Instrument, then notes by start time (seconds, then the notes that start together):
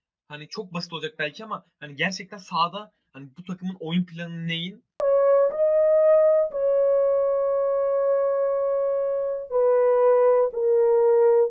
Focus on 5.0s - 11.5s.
horn
5.00 C#5
5.50 D#5
6.51 C#5
9.50 B4
10.52 A#4